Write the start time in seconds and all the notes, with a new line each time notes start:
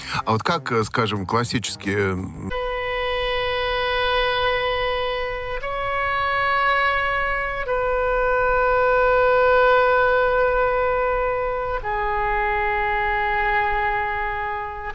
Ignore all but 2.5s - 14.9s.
2.50 B4
5.61 C#5
7.66 B4
11.82 G#4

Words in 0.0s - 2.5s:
А вот как, скажем, классические